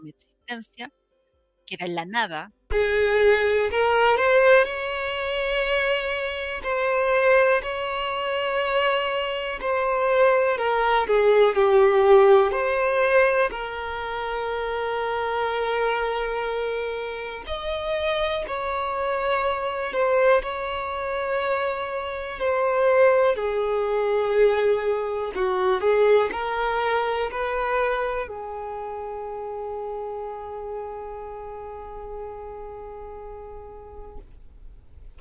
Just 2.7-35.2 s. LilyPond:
\new Staff \with { instrumentName = "violin" } { \time 4/4 \tempo 4 = 61 gis'4 ais'8 c''8 cis''2 | c''4 cis''2 c''4 | ais'8 gis'8 g'4 c''4 ais'4~ | ais'2. dis''4 |
cis''4. c''8 cis''2 | c''4 gis'2 fis'8 gis'8 | ais'4 b'4 gis'2~ | gis'1 | }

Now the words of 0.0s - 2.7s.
mi existencia, queda en la nada,